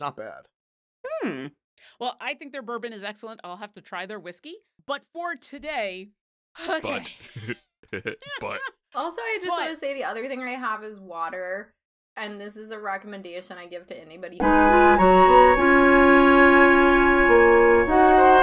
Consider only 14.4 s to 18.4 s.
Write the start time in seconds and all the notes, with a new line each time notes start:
14.40 G#3 D#4 B4 G#5
14.68 F4
14.97 F#3 F#4 C#5 A#5
15.26 B3
15.55 C#4 F4 G#5
17.27 A#3
17.86 D#4 F#4 F#5
18.17 C5